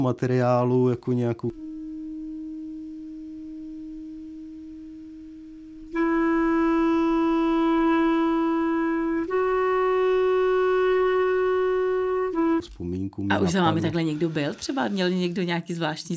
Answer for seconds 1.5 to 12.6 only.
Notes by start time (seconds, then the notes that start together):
1.50 D#4
5.92 E4
9.27 F#4
12.32 E4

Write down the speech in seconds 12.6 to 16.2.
vzpomínku. A už za vámi takhle někdo byl? Třeba měl někdo nějaký zvláštní